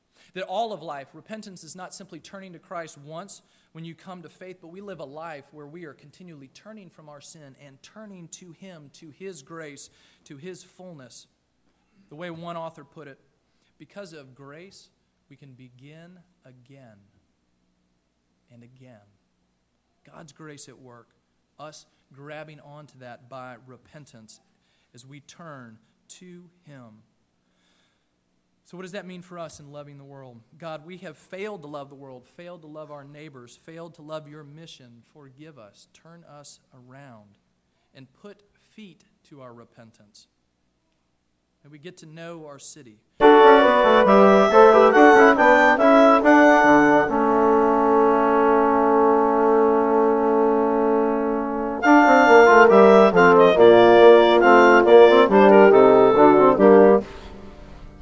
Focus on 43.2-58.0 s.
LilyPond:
<<
  \new Staff \with { instrumentName = "clarinet" } { \time 4/4 \tempo 4 = 139 d''2 e''2 | fis''4 g''4 e''4 fis''4~ | fis''4 e''2.~ | e''1~ |
e''1 | f''2 e''4 f''8 dis''8 | d''2 f''4 d''4 | c''8 ais'8 a'2 g'4 | }
  \new Staff \with { instrumentName = "horn" } { \time 4/4 a'4 b'2 c''8 b'8 | a'4 b'4 a'2~ | a'1~ | a'1~ |
a'1~ | a'4 ais'2 a'4 | f'1 | g'2 fis'4 d'4 | }
  \new Staff \with { instrumentName = "trombone" } { \time 4/4 fis'2 g'4 a'8 g'8 | fis'8 e'8 d'4 e'4 d'4~ | d'4 cis'2.~ | cis'1~ |
cis'1 | d'4. f'8 g'4 c'4 | ais2 c'4 ais8 c'8 | d'4 dis'4 d'8 c'8 ais4 | }
  \new Staff \with { instrumentName = "bassoon" } { \time 4/4 d'8 cis'8 b8 a8 g4 a4 | d'8 cis'8 b4 cis'4 d'4 | d4 a2.~ | a1~ |
a1 | d'8 c'8 ais8 a8 g4 f4 | ais,4 ais4 a4 ais4 | g4 c4 d4 g4 | }
>>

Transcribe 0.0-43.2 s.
That all of life, repentance is not simply turning to Christ once when you come to faith, but we live a life where we are continually turning from our sin and turning to Him, to His grace, to His fullness. The way one author put it, because of grace, we can begin again and again. God's grace at work, us grabbing onto that by repentance as we turn to Him. So, what does that mean for us in loving the world? God, we have failed to love the world, failed to love our neighbors, failed to love your mission. Forgive us, turn us around, and put feet to our repentance. And we get to know our city.